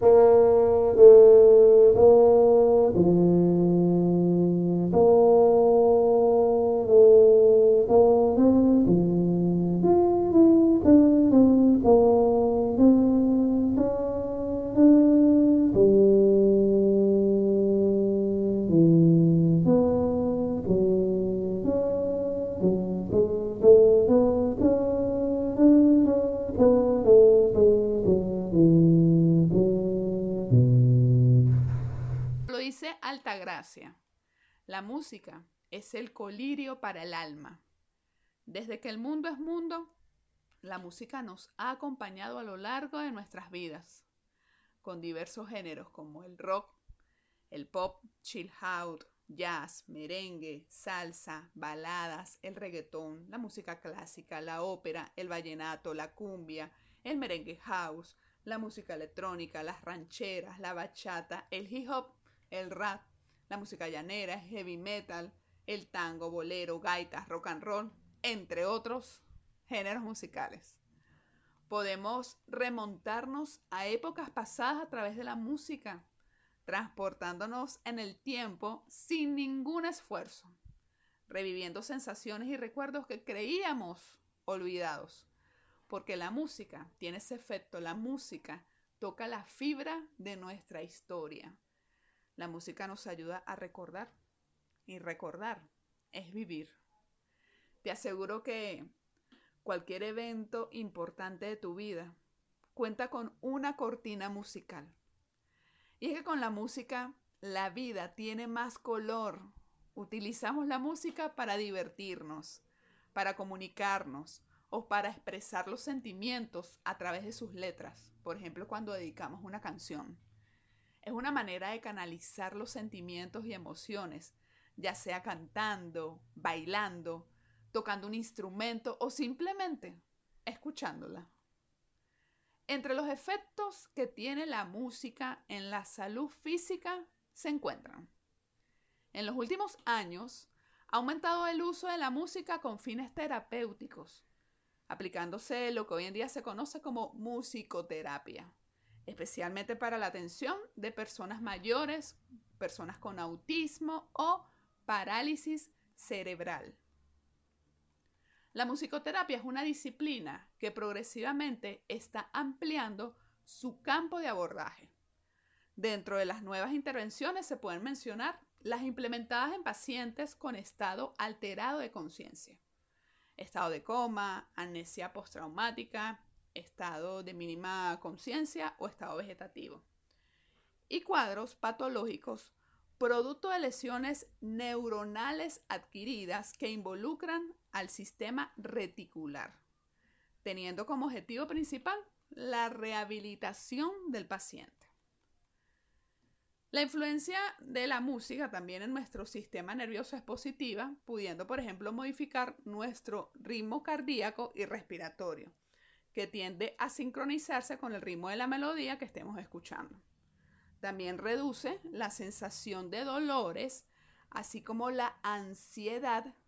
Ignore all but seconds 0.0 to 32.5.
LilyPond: \new Staff \with { instrumentName = "tuba" } { \time 4/4 \tempo 4 = 61 ais4 a4 ais4 f4~ | f4 ais2 a4 | ais8 c'8 f4 f'8 e'8 d'8 c'8 | ais4 c'4 cis'4 d'4 |
g2. e4 | b4 fis4 cis'4 fis8 gis8 | a8 b8 cis'4 d'8 cis'8 b8 a8 | gis8 fis8 e4 fis4 b,4 | }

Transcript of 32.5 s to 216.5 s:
lo dice Altagracia, la música es el colirio para el alma. Desde que el mundo es mundo, la música nos ha acompañado a lo largo de nuestras vidas con diversos géneros como el rock, el pop, chill out, jazz, merengue, salsa, baladas, el reggaetón, la música clásica, la ópera, el vallenato, la cumbia, el merengue house, la música electrónica, las rancheras, la bachata, el hip hop, el rap, la música llanera, heavy metal, el tango, bolero, gaitas, rock and roll, entre otros géneros musicales podemos remontarnos a épocas pasadas a través de la música, transportándonos en el tiempo sin ningún esfuerzo, reviviendo sensaciones y recuerdos que creíamos olvidados. Porque la música tiene ese efecto, la música toca la fibra de nuestra historia. La música nos ayuda a recordar y recordar es vivir. Te aseguro que cualquier evento importante de tu vida cuenta con una cortina musical. Y es que con la música la vida tiene más color. Utilizamos la música para divertirnos, para comunicarnos o para expresar los sentimientos a través de sus letras. Por ejemplo, cuando dedicamos una canción. Es una manera de canalizar los sentimientos y emociones, ya sea cantando, bailando, tocando un instrumento o simplemente escuchándola. Entre los efectos que tiene la música en la salud física se encuentran. En los últimos años ha aumentado el uso de la música con fines terapéuticos, aplicándose lo que hoy en día se conoce como musicoterapia, especialmente para la atención de personas mayores, personas con autismo o parálisis cerebral. La musicoterapia es una disciplina que progresivamente está ampliando su campo de abordaje. Dentro de las nuevas intervenciones se pueden mencionar las implementadas en pacientes con estado alterado de conciencia, estado de coma, amnesia postraumática, estado de mínima conciencia o estado vegetativo, y cuadros patológicos producto de lesiones neuronales adquiridas que involucran al sistema reticular, teniendo como objetivo principal la rehabilitación del paciente. La influencia de la música también en nuestro sistema nervioso es positiva, pudiendo, por ejemplo, modificar nuestro ritmo cardíaco y respiratorio, que tiende a sincronizarse con el ritmo de la melodía que estemos escuchando. También reduce la sensación de dolores, así como la ansiedad